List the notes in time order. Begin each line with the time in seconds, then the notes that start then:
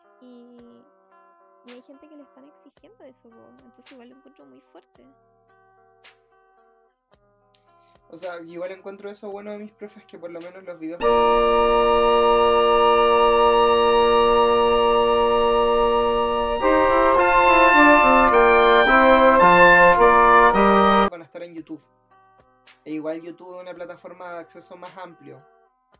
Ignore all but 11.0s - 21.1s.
11.00 A#3 F4 D5 A#5
16.60 D#4 G4 C5
16.88 E4
17.15 F4 A5
17.47 E4
17.73 D4 D5
18.01 C4
18.30 A#3 G5
18.85 C4 E4 C5
19.38 F3 F4 A5
19.95 A#3 A#4 D5
20.53 G3 G4 D#5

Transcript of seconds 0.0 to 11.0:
Y, y hay gente que le están exigiendo eso, po, entonces igual lo encuentro muy fuerte. O sea, igual encuentro eso bueno de mis profes que por lo menos los videos